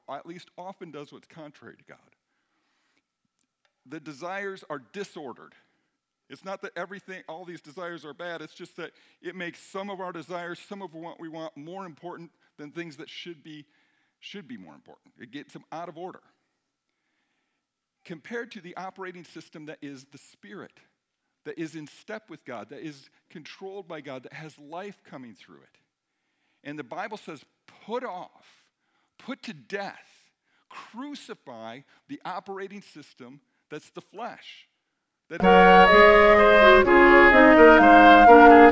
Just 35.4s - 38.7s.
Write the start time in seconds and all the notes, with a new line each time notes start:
35.40 F#3 A#4 C#5 F#5
35.85 G#4 D#5
35.92 G#3
36.38 C5
36.61 F#4
36.83 C#3 F4 G#4 C#5
37.31 C4 D#4 D#5
37.57 A#3 A#4
37.77 G#3 C5 F5
38.26 A#3 D4 A#4
38.49 G#4